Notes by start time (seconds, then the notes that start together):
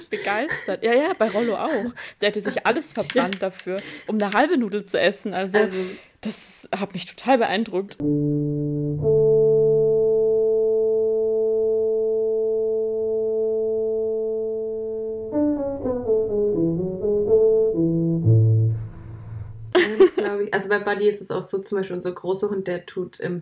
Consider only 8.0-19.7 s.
8.00 D3
9.01 A3
15.32 D4
15.56 C#4
15.83 B3
16.05 A3
16.28 G#3
16.54 E3
16.77 F#3
17.00 G#3
17.26 A3
17.73 E3
18.23 A2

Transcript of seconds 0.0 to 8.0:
begeistert. Ja, ja, bei Rollo auch. Der hätte sich alles verbrannt dafür, um eine halbe Nudel zu essen. Also, also das hat mich total beeindruckt.